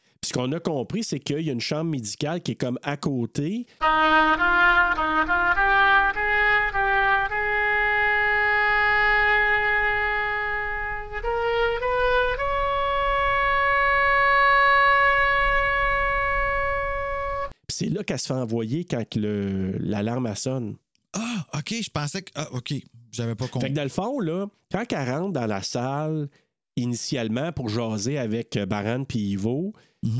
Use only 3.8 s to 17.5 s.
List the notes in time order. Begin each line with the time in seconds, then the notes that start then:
3.81 D#4
4.37 F4
4.95 D#4
5.27 F4
5.55 G4
6.15 G#4
6.72 G4
7.29 G#4
11.23 A#4
11.80 B4
12.37 C#5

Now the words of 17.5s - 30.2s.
Puis c'est là qu'elle se fait envoyer quand l'alarme sonne. Ah, OK, je pensais que. Ah, OK, j'avais pas Fait compris. que dans le fond, là, quand elle rentre dans la salle initialement pour jaser avec euh, Baran puis Ivo, Mhm.